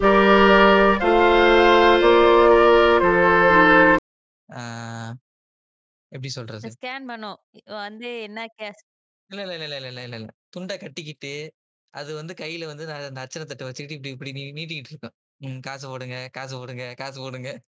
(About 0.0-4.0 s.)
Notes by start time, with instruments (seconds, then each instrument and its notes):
0.00 bassoon G3, clarinet G4, oboe A#4, flute D5
0.99 bassoon A3, clarinet F4, oboe C5, flute F5
2.00 bassoon A#3, flute D5
2.49 oboe A#4
2.99 bassoon F3, oboe A4, flute C5
3.49 clarinet D#4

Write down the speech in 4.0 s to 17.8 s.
ஆ எப்படி சொல்றது? ஸ்கேன் பண்ணும். வந்து என்ன கேஸ் இல்ல, இல்ல, இல்ல, இல்ல, இல்ல, இல்ல, இல்ல. துண்டை கட்டிக்கிட்டு, அது வந்து கையில வந்து அந்த அந்த அச்சனை தட்ட வச்சுக்கிட்டு இப்படி இப்படி நீ நீட்டிக்கிட்டு இருக்கும். ம் காசு போடுங்க, காசு போடுங்க, காசு போடுங்க.